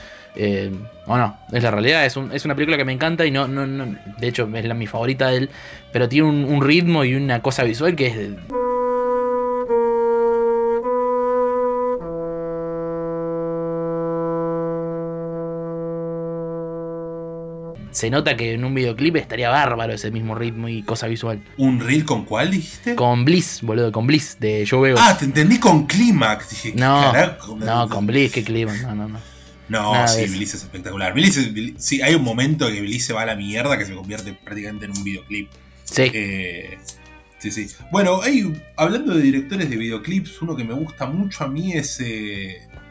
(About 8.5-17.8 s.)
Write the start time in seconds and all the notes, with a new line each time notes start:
8.50 B3
9.67 A#3
10.81 B3
11.99 E3